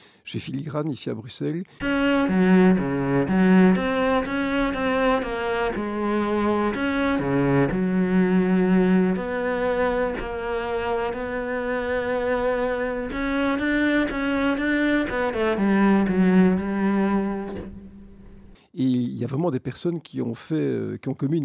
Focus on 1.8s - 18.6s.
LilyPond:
\new Staff \with { instrumentName = "cello" } { \time 4/4 \tempo 4 = 122 cis'4 fis4 cis4 fis4 | c'4 cis'4 c'4 ais4 | gis2 cis'4 cis4 | fis2. b4~ |
b4 ais2 b4~ | b2. cis'4 | d'4 cis'4 d'4 b8 a8 | g4 fis4 g2 | }